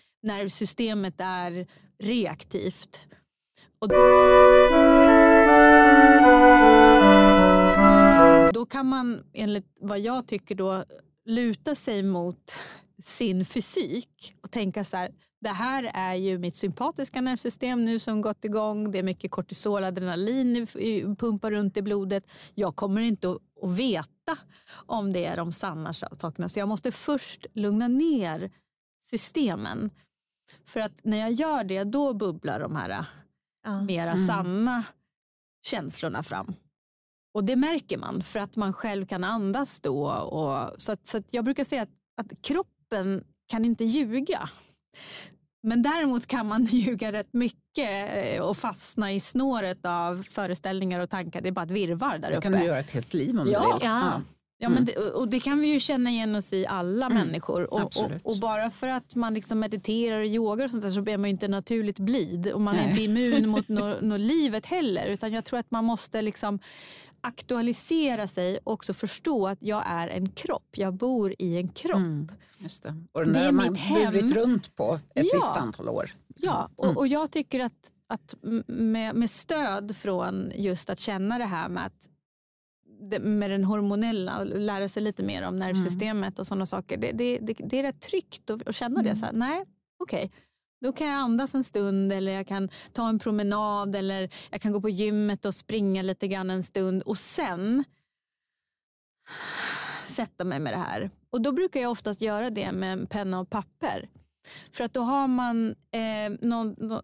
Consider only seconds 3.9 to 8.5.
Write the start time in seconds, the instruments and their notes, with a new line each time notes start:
3.90 bassoon B3, clarinet F#4, oboe B4, flute D5
4.68 bassoon C#4, clarinet E4, flute E5
5.06 oboe A4
5.44 bassoon D4, clarinet D4, flute F#5
5.82 bassoon C#4
6.22 bassoon B3, oboe B4
6.59 bassoon A3
6.99 bassoon G3, flute E5
7.36 bassoon F#3
7.74 bassoon G3, clarinet C#4, oboe E4
8.15 bassoon E3